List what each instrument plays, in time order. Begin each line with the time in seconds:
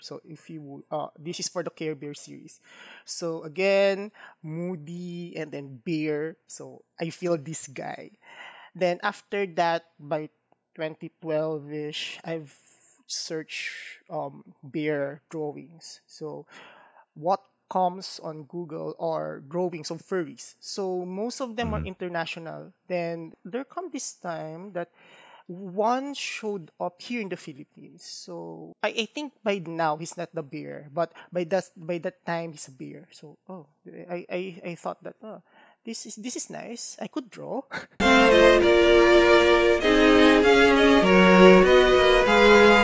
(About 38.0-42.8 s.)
38.00 cello A3, viola C4, violin C5 F5
38.29 viola F4, violin D#5
38.59 cello A#3, violin A#4 D5
39.80 cello C4, viola D#4, violin G#4 D#5
40.42 cello C#4, viola C#4, violin F5
40.76 violin D#5
41.01 cello F#3, viola F#4, violin A#4 C#5
41.63 cello B3, violin B4 D#5
41.94 cello A#3
42.25 cello G#3, viola G#4, violin F5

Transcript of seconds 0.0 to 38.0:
So if you uh, this is for the Care Bear series. So again, Moody and then Bear. So I feel this guy. Then after that, by 2012-ish, I've searched um, bear drawings. So what comes on Google are drawings of furries. So most of them are international. Then there come this time that one showed up here in the Philippines. So I, I think by now he's not the bear, but by that by that time he's a bear. So oh, I I, I thought that oh, this is this is nice. I could draw.